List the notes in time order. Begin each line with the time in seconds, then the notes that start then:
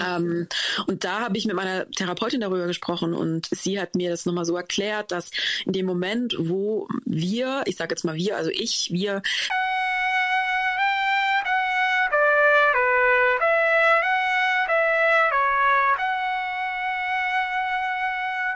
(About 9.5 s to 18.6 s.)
9.50 F#5
10.78 G5
11.44 F#5
12.11 D5
12.73 B4
13.40 E5
14.02 F#5
14.67 E5
15.31 C#5
15.98 F#5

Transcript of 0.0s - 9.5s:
Ähm, und da habe ich mit meiner Therapeutin darüber gesprochen und sie hat mir das nochmal so erklärt, dass in dem Moment, wo wir, ich sage jetzt mal wir, also ich, wir